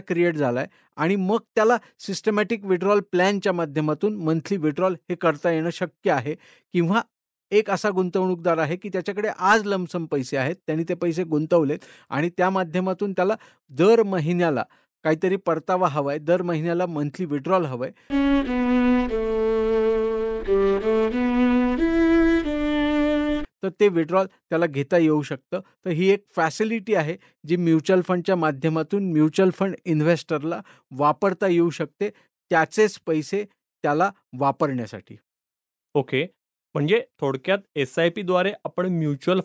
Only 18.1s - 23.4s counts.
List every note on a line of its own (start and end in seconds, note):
18.10 18.43 C#4
18.46 19.09 B3
19.09 20.42 A3
20.46 20.79 G3
20.81 21.11 A3
21.11 21.77 B3
21.77 22.44 E4
22.44 23.44 D4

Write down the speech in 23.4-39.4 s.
तर ते विड्रॉल त्याला घेता येऊ शकतं. तर ही एक फॅसिलिटी आहे जी म्युच्युअल फंडच्या माध्यमातून म्युच्युअल फंड इन्व्हेस्टरला वापरता येऊ शकते त्याचेच पैसे त्याला वापरण्यासाठी. ओके म्हणजे थोडक्यात एस आय पीद्वारे आपण म्युच्युअल